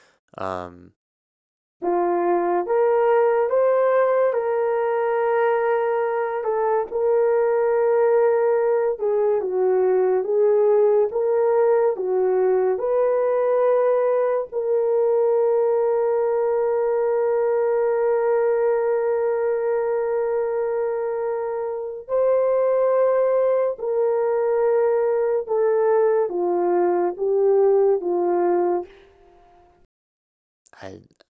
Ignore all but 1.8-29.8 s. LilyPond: \new Staff \with { instrumentName = "horn" } { \time 4/4 \tempo 4 = 71 f'4 ais'4 c''4 ais'4~ | ais'4. a'8 ais'2~ | ais'8 gis'8 fis'4 gis'4 ais'4 | fis'4 b'2 ais'4~ |
ais'1~ | ais'1 | c''2 ais'2 | a'4 f'4 g'4 f'4 | }